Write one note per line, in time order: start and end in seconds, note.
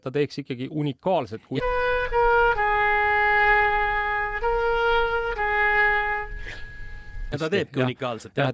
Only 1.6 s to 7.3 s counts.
1.60 2.07 B4
2.11 2.55 A#4
2.55 4.41 G#4
4.41 5.35 A#4
5.35 6.29 G#4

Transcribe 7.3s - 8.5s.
ja ta teebki ja. unikaalset, jah.